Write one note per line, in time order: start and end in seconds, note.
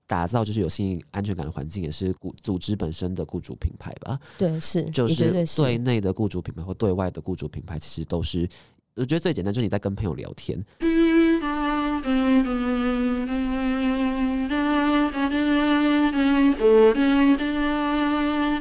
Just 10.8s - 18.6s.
10.82 11.41 E4
11.41 12.03 D4
12.03 12.44 C4
12.44 13.27 B3
13.27 14.49 C4
14.49 15.11 D4
15.13 15.31 C#4
15.31 16.12 D4
16.12 16.53 C#4
16.59 16.95 A3
16.95 17.36 C#4
17.39 18.61 D4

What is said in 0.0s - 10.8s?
打造就是有心理安全感的环境，也是雇组织本身的雇主品牌吧？对，是，就是对内的雇主品牌或对外的雇主品牌，其实都是我觉得最简单，就是你在跟朋友聊天，